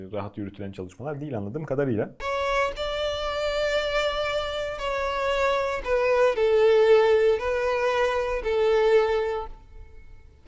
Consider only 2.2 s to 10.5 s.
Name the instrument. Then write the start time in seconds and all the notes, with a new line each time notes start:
violin
2.20 C#5
2.76 D5
4.78 C#5
5.84 B4
6.35 A4
7.38 B4
8.43 A4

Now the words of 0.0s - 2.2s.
rahat yürütülen çalışmalar değil anladığım kadarıyla.